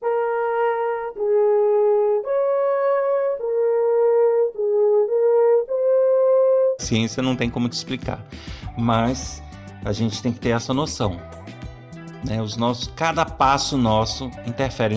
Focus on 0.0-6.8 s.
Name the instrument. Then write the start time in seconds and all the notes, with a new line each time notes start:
horn
0.02 A#4
1.16 G#4
2.24 C#5
3.40 A#4
4.54 G#4
5.08 A#4
5.68 C5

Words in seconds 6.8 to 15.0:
ciência não tem como te explicar. Mas a gente tem que ter essa noção. Né? Os nossos, cada passo nosso interfere